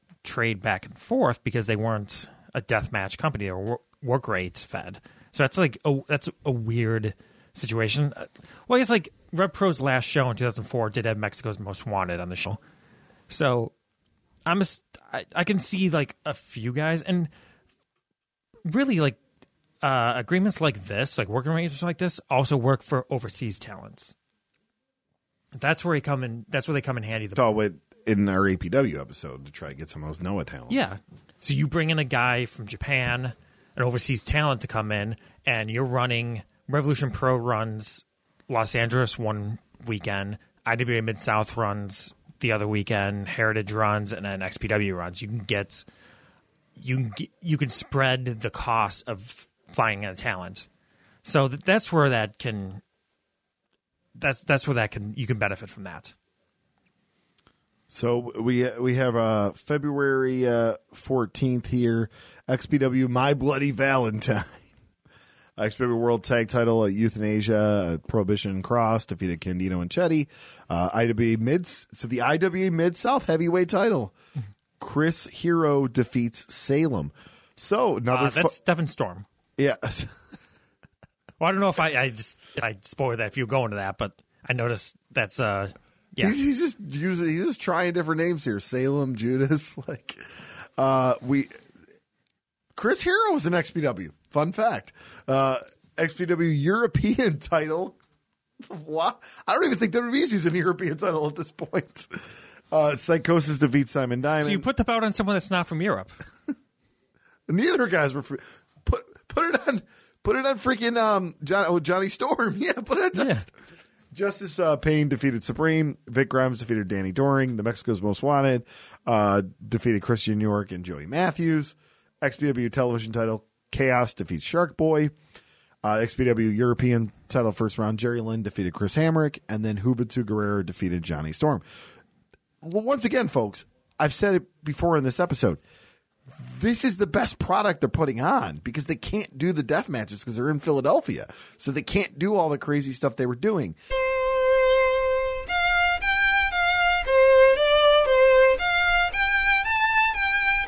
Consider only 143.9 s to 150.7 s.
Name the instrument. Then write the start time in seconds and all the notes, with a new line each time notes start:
violin
143.90 C5
145.48 F5
146.01 G5
146.51 F5
147.05 C5
147.56 D5
148.05 C5
148.58 F5
149.12 G5
149.64 A5
150.13 G5